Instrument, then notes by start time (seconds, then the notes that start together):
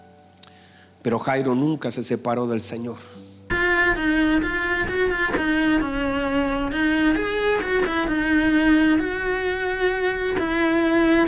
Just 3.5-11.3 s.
cello
3.50 F4
3.95 D#4
4.42 F4
4.88 F#4
5.10 F4
5.36 D#4
5.80 C#4
6.71 D#4
7.15 G#4
7.61 F#4
7.86 E4
8.07 D#4
8.98 F#4
10.38 E4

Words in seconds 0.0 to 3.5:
Pero Jairo nunca se separó del Señor.